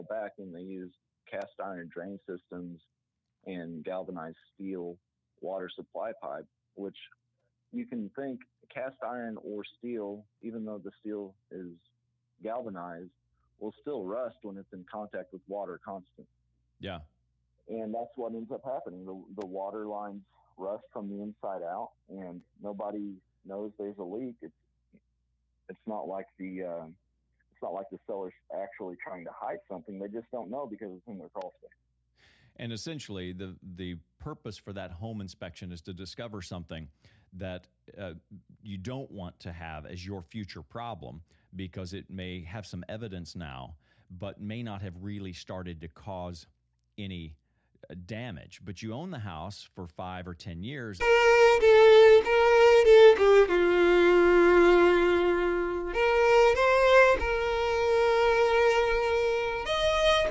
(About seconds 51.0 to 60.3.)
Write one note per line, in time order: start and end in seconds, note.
51.00 51.60 A#4
51.60 52.22 A4
52.24 52.84 A#4
52.84 53.15 A4
53.18 53.48 G4
53.48 55.93 F4
55.93 56.55 A#4
56.55 57.17 C5
57.19 59.65 A#4
59.65 60.27 D#5